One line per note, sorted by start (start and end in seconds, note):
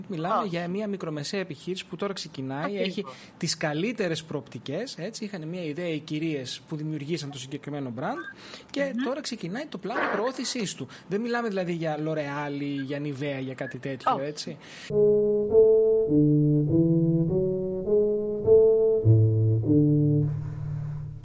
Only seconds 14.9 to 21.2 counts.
14.90 15.49 G#3
15.50 16.07 A3
16.07 16.66 D3
16.69 17.27 E3
17.28 17.85 F#3
17.85 18.43 G#3
18.44 19.03 A3
19.03 19.62 A2
19.65 20.23 D3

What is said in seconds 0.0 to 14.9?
Μιλάμε για μια μικρομεσαία επιχείρηση που τώρα ξεκινάει, έχει τις καλύτερες προοπτικές. Είχαν μια ιδέα οι κυρίες που δημιουργήσαν το συγκεκριμένο brand και τώρα ξεκινάει το πλάνο προώθησής του. Δεν μιλάμε δηλαδή για L'Oreal ή για Nivea, για κάτι τέτοιο, έτσι.